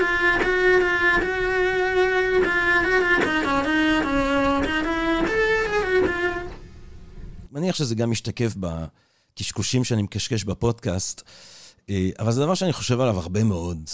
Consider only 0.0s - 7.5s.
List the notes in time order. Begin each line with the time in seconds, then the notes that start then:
0.00 F4
0.42 F#4
0.81 F4
1.22 F#4
2.45 F4
2.84 F#4
3.01 F4
3.25 D#4
3.44 C#4
3.64 D#4
4.03 C#4
4.65 D#4
4.84 E4
5.27 A4
5.65 G#4
5.83 F#4
6.06 F4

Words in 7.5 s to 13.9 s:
מניח שזה גם משתקף בקשקושים שאני מקשקש בפודקאסט. אבל זה דבר שאני חושב עליו הרבה מאוד.